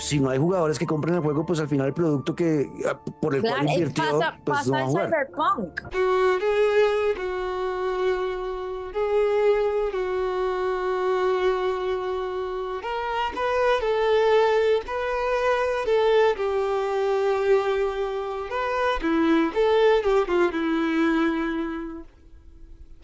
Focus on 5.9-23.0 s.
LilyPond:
\new Staff \with { instrumentName = "violin" } { \time 4/4 \tempo 4 = 119 fis'4 gis'4. fis'4.~ | fis'2 gis'2 | fis'1~ | fis'4.~ fis'16 ais'4 b'4 a'16~ |
a'4.~ a'16 b'2 a'16~ | a'8. g'2.~ g'16~ | g'4 b'4 e'4 a'4 | g'8 f'8 e'2. | }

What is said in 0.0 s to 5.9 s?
si no hay jugadores que compren el juego pues al final el producto que ah, por el cual invirtió pasa, pues pasa el cyberpunk